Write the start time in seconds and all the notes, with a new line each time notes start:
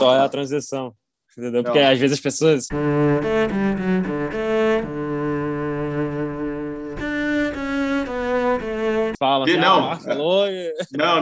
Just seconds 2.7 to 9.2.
2.71 D3
3.22 A3
3.50 G3
3.78 F#3
4.06 D3
4.31 A3
4.83 D3
6.99 D4
7.54 C#4
8.06 B3
8.60 A3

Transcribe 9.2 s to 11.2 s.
falam que não. Ah, não,